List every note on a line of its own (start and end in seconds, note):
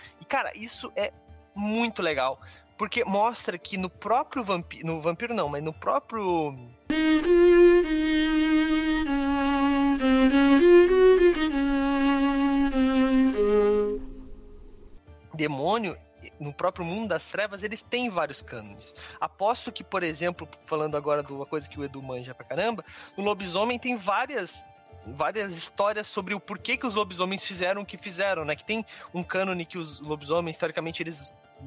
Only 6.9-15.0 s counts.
6.90 7.21 D#4
7.25 7.83 F4
7.83 9.05 D#4
9.06 9.98 C#4
9.99 10.30 C4
10.30 10.59 C#4
10.59 10.87 F4
10.87 11.18 F#4
11.18 11.33 F4
11.35 11.50 D#4
11.50 12.71 C#4
12.71 13.32 C4
13.33 13.94 G#3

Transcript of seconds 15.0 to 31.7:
demônio, no próprio mundo das trevas, eles têm vários cânones. Aposto que, por exemplo, falando agora de uma coisa que o Edu manja pra caramba, no lobisomem tem várias várias histórias sobre o porquê que os lobisomens fizeram o que fizeram, né? Que tem um cânone que os lobisomens, historicamente, eles